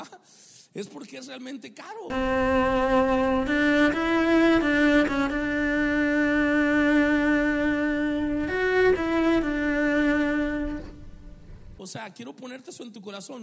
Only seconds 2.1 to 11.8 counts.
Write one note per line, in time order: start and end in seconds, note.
2.10 3.46 C4
3.46 3.92 D4
3.93 4.61 E4
4.61 5.07 D4
5.08 5.30 C#4
5.30 8.48 D4
8.48 8.93 F#4
8.96 9.42 E4
9.42 10.79 D4